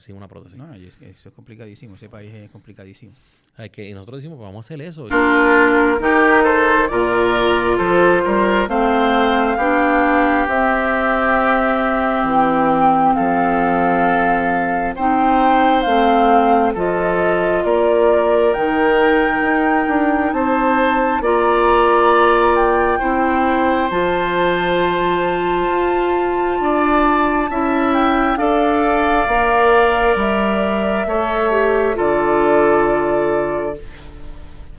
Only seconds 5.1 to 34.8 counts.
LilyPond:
<<
  \new Staff \with { instrumentName = "flute" } { \time 4/4 \tempo 4 = 67 ais'4. c''8 d''4 c''4 | f''2 e''2 | g''4 f''2 g''4 | f''4 dis''4 d''4 g''4~ |
g''4 a''4 ais''4. g''8~ | g''4 a''2.~ | a''4. g''8 f''2 | e''2 d''2 | }
  \new Staff \with { instrumentName = "oboe" } { \time 4/4 f'4 g'8 a'8 ais'4 a'8 ais'8 | c''4 g'2.~ | g'4 a'2 c''4~ | c''4 a'4 ais'2~ |
ais'4 c''4 d''2 | c''1 | d''4 e''4 d''2~ | d''4 cis''4 a'2 | }
  \new Staff \with { instrumentName = "clarinet" } { \time 4/4 d'4 dis'4 f'2 | c'4 d'4 c'2~ | c'2. dis'4 | c'4 f'2 dis'4~ |
dis'2 f'2 | e'4 f'2.~ | f'4 e'4 a'4 ais'4~ | ais'4 a'8 g'8 f'2 | }
  \new Staff \with { instrumentName = "bassoon" } { \time 4/4 ais4 dis4 ais,4 f8 g8 | a4 b4 c'2 | e4 f2 c'4 | a4 f4 ais4 dis4 |
dis'8 d'8 c'4 ais2 | c'4 f2 f'4 | d'4 cis'4 d'4 ais4 | g4 a4 d2 | }
>>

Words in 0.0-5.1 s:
Sin una prótesis. No, es que eso es complicadísimo. Ese país es complicadísimo. ¿Sabes? Que, y nosotros decimos, pues vamos a hacer eso.